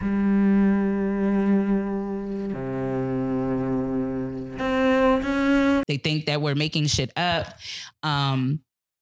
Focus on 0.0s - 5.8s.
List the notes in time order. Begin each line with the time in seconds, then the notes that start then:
0.01 G3
2.53 C3
4.58 C4
5.22 C#4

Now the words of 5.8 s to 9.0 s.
They think that we're making shit up. Um,